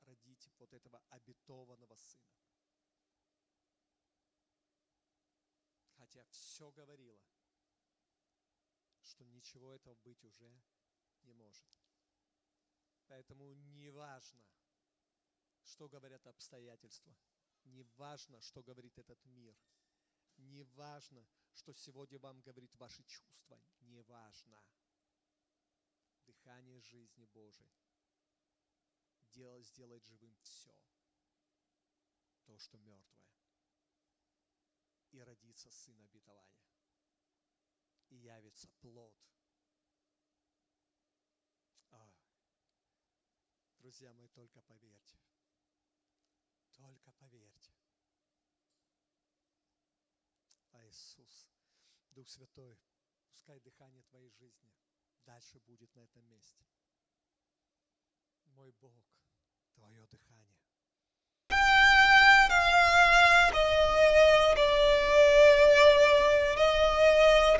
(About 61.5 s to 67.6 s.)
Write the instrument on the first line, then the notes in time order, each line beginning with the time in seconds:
violin
61.50 G5
62.49 F5
63.53 D#5
64.56 D5
66.56 D#5